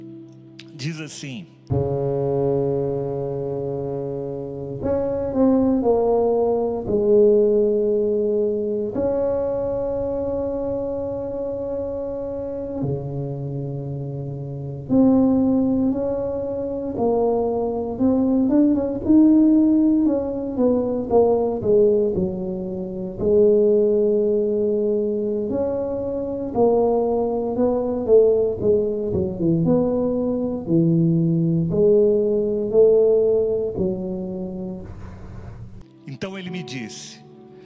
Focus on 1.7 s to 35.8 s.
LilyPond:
\new Staff \with { instrumentName = "tuba" } { \time 4/4 \tempo 4 = 58 cis2. cis'8 c'8 | ais4 gis2 cis'4~ | cis'2~ cis'8. cis4~ cis16~ | cis8. c'4 cis'4 ais4 c'16~ |
c'16 d'16 cis'16 dis'4 cis'8 b8 ais8 gis8 fis16~ | fis8. gis2~ gis16 cis'4 | ais4 b8 a8 gis8 fis16 e16 b4 | e4 gis4 a4 fis4 | }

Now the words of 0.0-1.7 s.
diz assim: